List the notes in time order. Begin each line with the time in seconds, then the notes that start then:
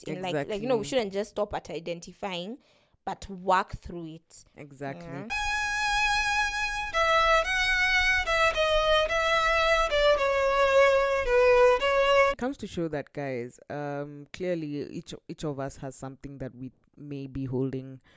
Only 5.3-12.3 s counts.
5.30 G#5
6.93 E5
7.44 F#5
8.26 E5
8.54 D#5
9.08 E5
9.90 D5
10.17 C#5
11.25 B4
11.79 C#5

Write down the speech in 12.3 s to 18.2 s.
comes to show that guys. Um, clearly each each of us has something that we may be holding